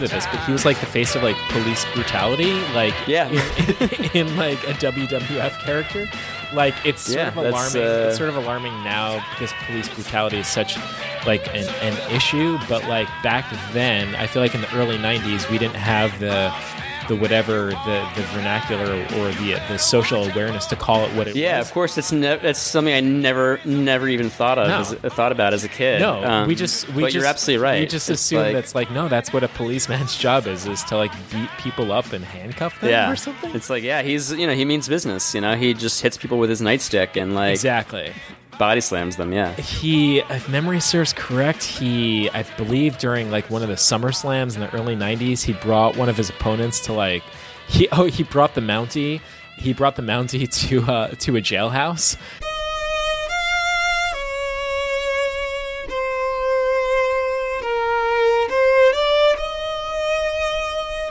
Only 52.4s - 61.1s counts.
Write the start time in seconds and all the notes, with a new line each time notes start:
52.42 D#5
53.28 F5
54.13 C#5
55.89 C5
57.61 A#4
58.49 C5
58.93 D5
59.37 D#5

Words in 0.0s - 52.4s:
of this but he was like the face of like police brutality like Yeah. in, in, like a wwf character like it's sort Yeah, of alarming uh, it's sort of alarming now because police brutality is such like an, an issue but like back then i feel like in the early 90s we didn't have the the whatever the the vernacular or the the social awareness to call it what it yeah, was of course. It's ne- that's something I never, never even thought of, No. as, thought about as a kid. No, Um, we just we but just you're absolutely right. We just It's assume like- that's like no, that's what a policeman's job is is to like beat people up and handcuff them yeah, or something. It's like yeah, he's you know he means business. You know he just hits people with his nightstick and like exactly. Body slams them. Yeah. He, if memory serves correct, he I believe during like one of the Summer Slams in the early '90s, he brought one of his opponents to like he oh he brought the Mountie. He brought the Mountie to uh, to a jailhouse.